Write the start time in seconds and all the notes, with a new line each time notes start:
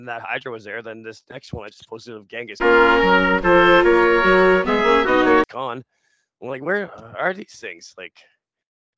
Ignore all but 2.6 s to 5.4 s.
2.60 A#3 C#4 F4 A#4
2.99 F#3 A#4
3.43 F3 F4 A4 C5
3.83 A#3 A#4 C#5
4.22 F#3 F#4
4.63 G#3 B3 G#4 E5
4.83 A#3 C#4
5.04 B3 D#4 F#4 D#5
5.24 A#3 C#5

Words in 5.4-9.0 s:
Khan. I'm like, where are these things? Like,